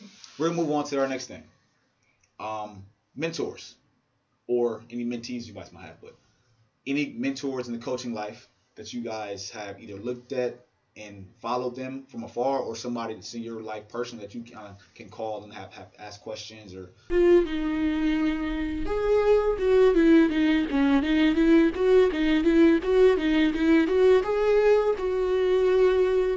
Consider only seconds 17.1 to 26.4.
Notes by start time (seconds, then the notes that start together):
17.10 F4
17.45 D#4
18.85 G#4
19.58 F#4
19.94 E4
20.29 D#4
20.70 C#4
21.02 D#4
21.35 E4
21.75 F#4
22.12 D#4
22.43 E4
22.82 F#4
23.17 D#4
23.53 E4
23.87 F#4
24.23 G#4
24.98 F#4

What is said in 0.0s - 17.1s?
We're gonna move on to our next thing. Um, mentors or any mentees you guys might have, but any mentors in the coaching life that you guys have either looked at and follow them from afar, or somebody that's in your life person that you kind of can call and have, have ask questions or